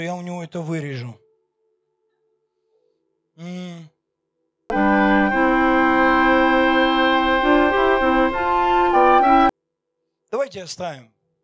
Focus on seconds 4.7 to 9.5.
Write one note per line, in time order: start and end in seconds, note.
4.70 5.32 G3
4.70 5.31 D4
4.70 5.30 B4
4.70 8.31 G5
5.30 7.42 C4
5.30 7.41 E4
5.30 8.90 C5
7.41 7.72 D4
7.41 7.70 F4
7.70 8.00 G4
7.76 8.00 E4
8.00 8.30 C4
8.00 8.30 E4
8.31 8.91 F4
8.31 9.24 F4
8.31 8.91 A5
8.91 9.19 B3
8.91 9.22 D5
8.91 9.49 G5
9.19 9.49 C#4
9.19 9.49 E4
9.19 9.49 E5